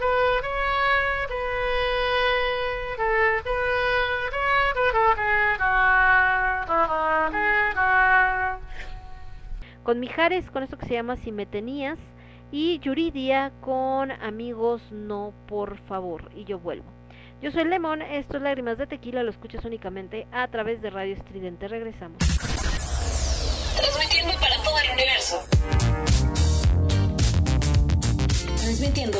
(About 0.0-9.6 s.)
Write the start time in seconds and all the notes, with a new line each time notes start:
0.00 B4
0.42 C#5
1.29 B4
2.98 A4
3.45 B4
4.31 C#5
4.75 B4
4.93 A4
5.16 G#4
5.58 F#4
6.68 E4
6.86 D#4
7.32 G#4
7.75 F#4